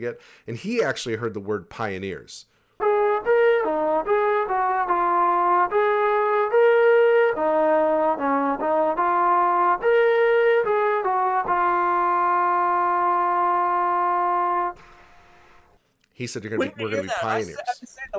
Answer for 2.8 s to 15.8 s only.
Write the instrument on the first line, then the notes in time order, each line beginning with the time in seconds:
trombone
2.80 G#4
3.25 A#4
3.64 D#4
4.06 G#4
4.48 F#4
4.87 F4
5.70 G#4
6.51 A#4
7.35 D#4
8.18 C#4
8.60 D#4
8.96 F4
9.82 A#4
10.65 G#4
11.03 F#4
11.47 F4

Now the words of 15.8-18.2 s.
He said, "You're going to be, we're going to be pioneers." I, have saying the